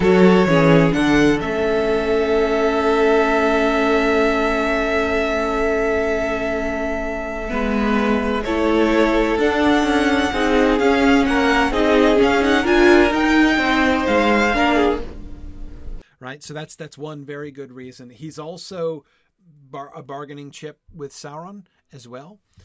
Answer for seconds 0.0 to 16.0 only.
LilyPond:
<<
  \new Staff \with { instrumentName = "violin" } { \time 4/4 \tempo 4 = 128 cis''2 fis''4 e''4~ | e''1~ | e''1~ | e''1~ |
e''2 cis''2 | fis''2. f''4 | fis''4 dis''4 f''8 fis''8 gis''4 | g''2 f''2 | }
  \new Staff \with { instrumentName = "violin" } { \time 4/4 a'4 gis'4 a'2~ | a'1~ | a'1~ | a'1 |
b'2 a'2~ | a'2 gis'2 | ais'4 gis'2 ais'4~ | ais'4 c''2 ais'8 gis'8 | }
  \new Staff \with { instrumentName = "viola" } { \time 4/4 fis'4 cis'4 d'4 cis'4~ | cis'1~ | cis'1~ | cis'1 |
b2 e'2 | d'2 dis'4 cis'4~ | cis'4 dis'4 cis'8 dis'8 f'4 | dis'2. d'4 | }
  \new Staff \with { instrumentName = "cello" } { \time 4/4 fis4 e4 d4 a4~ | a1~ | a1~ | a1 |
gis2 a2 | d'4 cis'4 c'4 cis'4 | ais4 c'4 cis'4 d'4 | dis'4 c'4 gis4 ais4 | }
>>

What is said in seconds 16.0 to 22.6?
right? So that's that's one very good reason. He's also bar- a bargaining chip with Sauron as well.